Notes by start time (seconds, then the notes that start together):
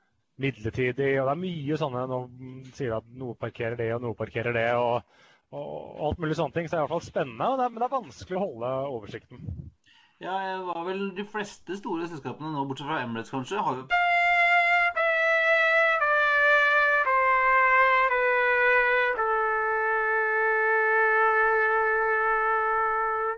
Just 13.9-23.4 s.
13.90 F5
14.95 E5
16.00 D5
17.05 C5
18.09 B4
19.17 A4